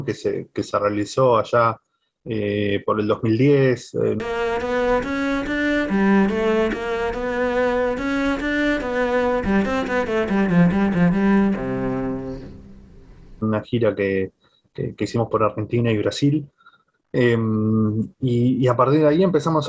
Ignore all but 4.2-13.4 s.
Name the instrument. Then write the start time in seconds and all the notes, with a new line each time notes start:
cello
4.20 A#3
4.61 B3
5.03 C#4
5.46 D4
5.89 G3
6.29 A3
6.72 A#3
7.14 B3
7.97 C#4
8.40 D4
8.80 B3
9.44 G3
9.65 C4
9.87 B3
10.07 A3
10.29 G3
10.49 F3
10.71 G3
10.94 F3
11.12 G3
11.56 C3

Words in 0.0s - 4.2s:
que se, se realizó allá eh, por el 2010, en